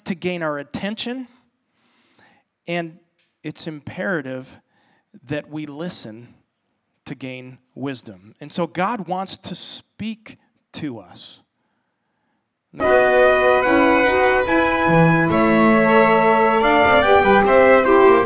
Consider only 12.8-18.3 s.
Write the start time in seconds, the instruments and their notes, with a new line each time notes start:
12.80 double bass B3, saxophone F#4, violin B4, trumpet D#5
13.62 double bass C#4, saxophone E4, trumpet F#5
14.04 double bass D#4, saxophone F#4
14.44 saxophone E4, double bass E4, trumpet G#5
14.87 double bass E3
15.29 double bass A3, violin C#5, trumpet E5
15.83 saxophone A4
16.60 double bass D4, violin D5, trumpet F5
16.86 double bass C4
17.02 double bass B3, saxophone G4, trumpet G5
17.21 double bass G3, violin B4
17.44 double bass C4, violin C5, trumpet E5
17.82 saxophone E4, violin G4, trumpet C5
18.06 double bass A#3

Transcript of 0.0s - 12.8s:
to gain our attention, and it's imperative that we listen to gain wisdom. And so God wants to speak to us. And